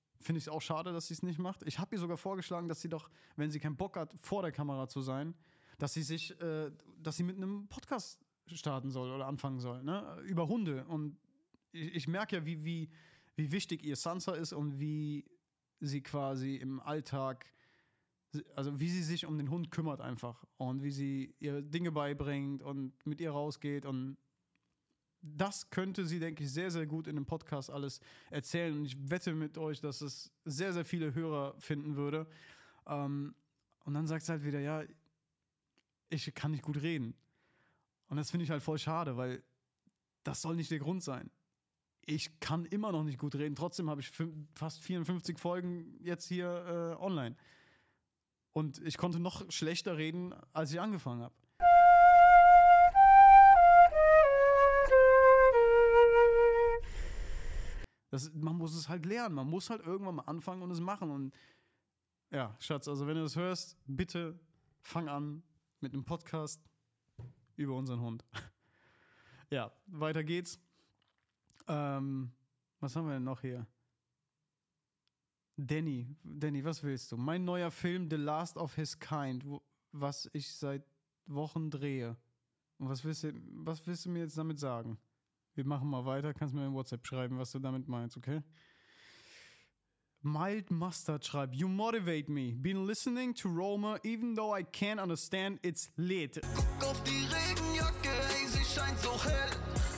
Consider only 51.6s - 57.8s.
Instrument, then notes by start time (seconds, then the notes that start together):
flute
51.60 F5
52.93 G5
53.55 F5
53.91 D#5
54.22 C#5
54.90 C5
55.52 A#4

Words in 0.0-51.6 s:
finde ich es auch schade, dass sie es nicht macht. Ich habe ihr sogar vorgeschlagen, dass sie doch, wenn sie keinen Bock hat, vor der Kamera zu sein, dass sie sich, äh, dass sie mit einem Podcast starten soll oder anfangen soll, ne? Über Hunde. Und ich, ich merke ja, wie, wie, wie wichtig ihr Sansa ist und wie sie quasi im Alltag, also wie sie sich um den Hund kümmert einfach und wie sie ihr Dinge beibringt und mit ihr rausgeht und das könnte sie, denke ich, sehr, sehr gut in dem Podcast alles erzählen. Und ich wette mit euch, dass es sehr, sehr viele Hörer finden würde. Ähm, und dann sagt sie halt wieder, ja, ich kann nicht gut reden. Und das finde ich halt voll schade, weil das soll nicht der Grund sein. ich kann immer noch nicht gut reden. Trotzdem habe ich fast 54 Folgen jetzt hier äh, online. Und ich konnte noch schlechter reden, als ich angefangen habe.